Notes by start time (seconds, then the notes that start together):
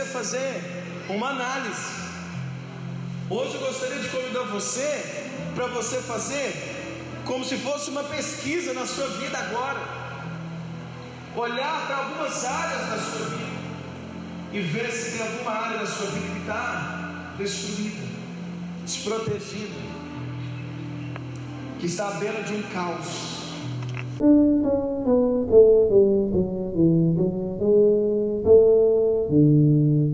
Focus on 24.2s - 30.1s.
24.20 D4
24.63 C#4
25.05 B3
25.50 A3
25.89 G3
26.33 F#3
26.75 E3
27.17 F#3
27.59 G#3
28.44 A3
29.29 D3